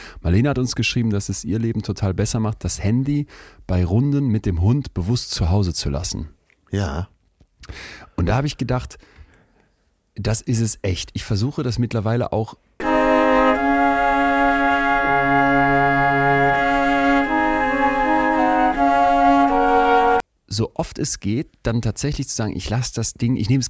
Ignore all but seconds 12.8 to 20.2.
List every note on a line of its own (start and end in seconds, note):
12.80 13.55 C4
12.80 13.54 D#4
12.80 19.48 G#4
12.80 13.55 D#5
13.55 15.03 C#4
13.55 17.25 C#4
13.55 17.25 F5
15.06 16.54 C#3
16.55 17.25 C#4
17.25 18.73 C4
17.25 17.62 D#4
17.25 18.36 G#5
17.63 18.00 C#4
18.01 18.73 D#4
18.36 18.73 F#5
18.73 20.20 C#4
18.73 19.48 C#4
18.73 19.47 F5
19.47 20.20 A#3
19.47 20.20 A#4
19.47 20.20 F#5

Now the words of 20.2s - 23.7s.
so oft es geht, dann tatsächlich zu sagen, ich lasse das Ding, ich nehme es